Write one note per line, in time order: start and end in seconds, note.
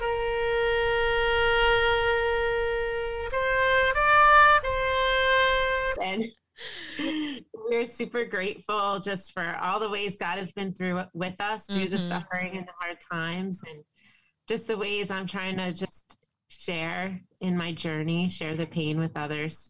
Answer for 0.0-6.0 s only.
0.00 3.30 A#4
3.31 3.94 C5
3.94 4.60 D5
4.63 5.95 C5